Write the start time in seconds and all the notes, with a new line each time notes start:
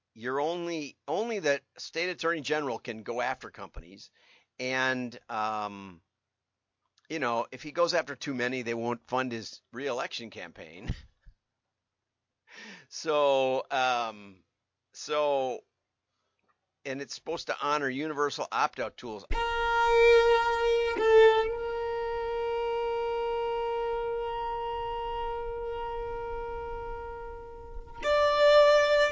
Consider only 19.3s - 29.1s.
19.33 A#4
20.98 A4
21.47 A#4
28.03 D5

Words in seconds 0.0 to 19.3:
you're only only the state attorney general can go after companies, and um, you know if he goes after too many, they won't fund his reelection campaign. so um, so and it's supposed to honor universal opt-out tools.